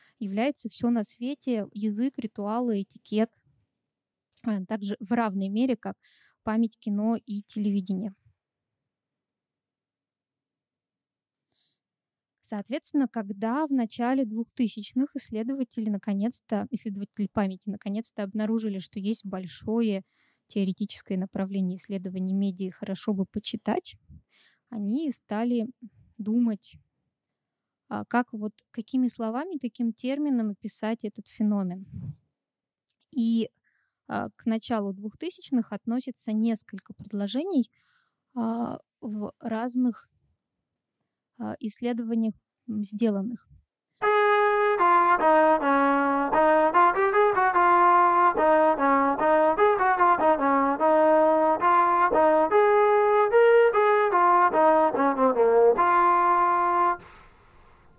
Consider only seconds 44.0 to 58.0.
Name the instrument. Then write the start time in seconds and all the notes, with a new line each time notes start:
trombone
44.02 G#4
44.78 F4
45.20 D#4
45.61 C#4
46.33 D#4
46.73 F4
46.94 G4
47.13 G#4
47.35 F#4
47.54 F4
48.37 D#4
48.77 C#4
49.19 D#4
49.57 G#4
49.78 F#4
49.98 F4
50.20 D#4
50.38 C#4
50.79 D#4
51.60 F4
52.13 D#4
52.50 G#4
53.31 A#4
53.73 G#4
54.11 F4
54.52 D#4
54.95 C#4
55.16 C4
55.34 A#3
55.77 F4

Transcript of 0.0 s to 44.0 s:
является все на свете, язык, ритуалы, этикет, а также в равной мере, как память кино и телевидение. Соответственно, когда в начале 2000-х исследователи наконец-то, исследователи памяти наконец-то обнаружили, что есть большое теоретическое направление исследований медиа хорошо бы почитать, они стали думать, а, как вот какими словами, каким термином описать этот феномен. И а, к началу 2000-х относится несколько предложений а, в разных исследованиях сделанных.